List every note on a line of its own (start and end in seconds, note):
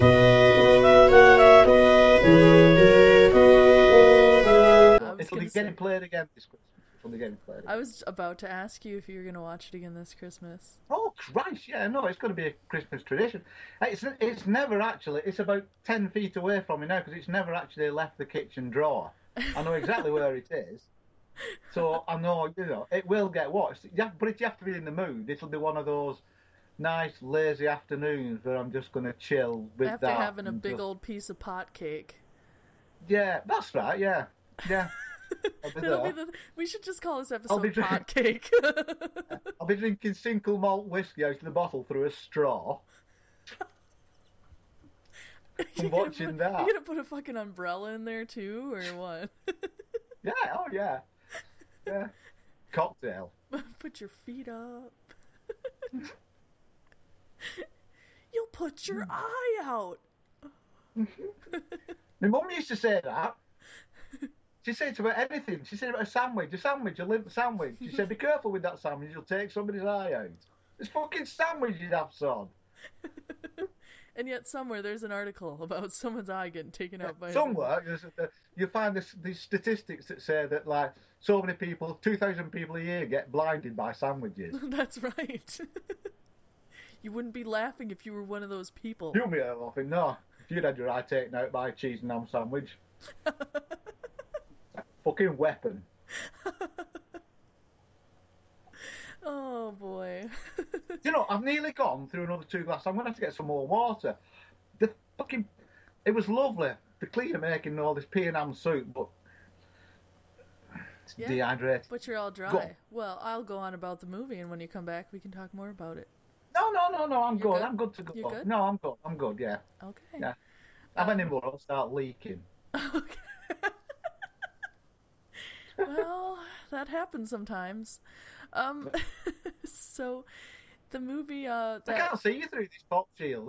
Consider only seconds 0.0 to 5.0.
0.00 0.55 B2
0.00 2.21 F#4
0.00 1.08 B4
0.00 0.82 D#5
0.56 1.10 B3
0.82 1.10 E5
1.08 1.64 A#3
1.08 1.63 C#5
1.08 1.37 F#5
1.37 1.65 E5
1.64 2.20 B3
1.64 2.76 B4
1.64 2.21 D#5
2.21 2.78 E3
2.21 2.77 G#4
2.21 3.32 C#5
2.76 3.33 F#3
2.76 4.43 F#4
2.76 3.32 A#4
3.32 3.88 B3
3.32 4.98 B4
3.32 4.43 D#5
3.90 4.43 A#3
4.43 4.98 G#3
4.43 4.98 G#4
4.43 4.98 E5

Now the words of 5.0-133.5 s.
good. I was It'll be getting played again this Christmas. It'll be getting played. I was about to ask you if you were gonna watch it again this Christmas. Oh Christ! Yeah, no, it's going to be a Christmas tradition. It's it's never actually. It's about ten feet away from me now because it's never actually left the kitchen drawer. I know exactly where it is, so I know you know it will get watched. You have, but if you have to be in the mood, it'll be one of those nice lazy afternoons where I'm just going to chill with After that. having a big just- old piece of pot cake. Yeah, that's right. Yeah, yeah. I'll be be the. We should just call this episode drink- pot cake. I'll be drinking single malt whiskey out of the bottle through a straw. Gonna watching put- that. You gonna put a fucking umbrella in there too, or what? Yeah, oh yeah. Yeah. Cocktail. put your feet up. You'll put your mm. eye out. My mum used to say that. She said it about anything. She said about a sandwich, a sandwich, a limp sandwich. She said, be careful with that sandwich, you'll take somebody's eye out. It's fucking sandwich you'd have, son. And yet somewhere there's an article about someone's eye getting taken out by a- Somewhere, a- you find this, these statistics that say that, like, so many people, 2,000 people a year get blinded by sandwiches. That's right. You wouldn't be laughing if you were one of those people. You'd be laughing, no. If you'd had your eye taken out by a cheese and ham sandwich. fucking weapon. Oh boy. you know, I've nearly gone through another two glasses. I'm going to have to get some more water. The fucking, it was lovely. The cleaner making all this pea and ham soup, but it's Yeah. dehydrated. But you're all dry. Go. Well, I'll go on about the movie, and when you come back, we can talk more about it. No, no, no, no. I'm good. good? I'm good to go. Good? No, I'm good. I'm good. Yeah. Okay. Yeah. Have any more? I'll start leaking. Okay. well, that happens sometimes. Um, so the movie uh, I can't see you through this pop shield.